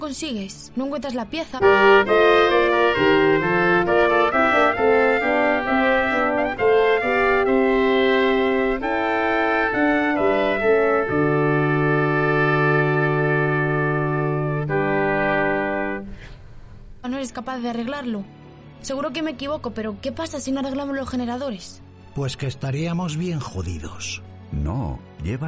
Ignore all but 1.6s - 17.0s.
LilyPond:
<<
  \new Staff \with { instrumentName = "trumpet" } { \time 4/4 \tempo 4 = 133 d''4 dis''4 d''4 c''4~ | c''4 d''4 e''4 f''4~ | f''4 e''4. f''16 g''16 f''4~ | f''4 e''2. |
g''2 fis''4 e''4~ | e''4 d''2.~ | d''1~ | d''4 b'2. | }
  \new Staff \with { instrumentName = "oboe" } { \time 4/4 ais'4 c''4. ais'4. | a'4 ais'8 a'8 g'4 a'4 | g'2. c''4 | d''4 c''2. |
a'2. b'4 | a'1~ | a'1~ | a'4 g'2. | }
  \new Staff \with { instrumentName = "horn" } { \time 4/4 g'4 f'2 g'4 | f'2 e'8 d'8 c'4 | d'4 c'4 d'4 a'4 | g'1 |
e'2 d'2 | cis'4 fis'2.~ | fis'1~ | fis'4 d'2. | }
  \new Staff \with { instrumentName = "tuba" } { \time 4/4 g4 a4 ais4 dis4 | f4 ais4 c'8 ais8 a4 | b4 c'4 b4 a4 | b4 c'2. |
cis'2 d'4 g4 | a4 d2.~ | d1~ | d4 g2. | }
>>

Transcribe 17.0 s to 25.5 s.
o no eres capaz de arreglarlo? Seguro que me equivoco, pero ¿qué pasa si no arreglamos los generadores? Pues que estaríamos bien jodidos. No, lleva